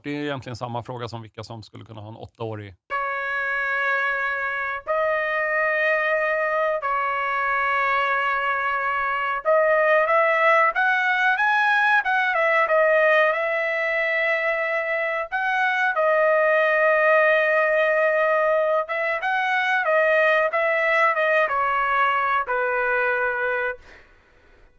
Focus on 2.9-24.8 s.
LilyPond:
\new Staff \with { instrumentName = "trumpet" } { \time 4/4 \tempo 4 = 92 cis''2. dis''4~ | dis''2 cis''2~ | cis''2 dis''4 e''4 | fis''4 gis''4 fis''8 e''8 dis''4 |
e''2. fis''4 | dis''1~ | dis''8 e''8 fis''4 dis''4 e''4 | dis''8 cis''4. b'2 | }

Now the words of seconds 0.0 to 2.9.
Det är egentligen samma fråga som vilka som skulle kunna ha en åttaårig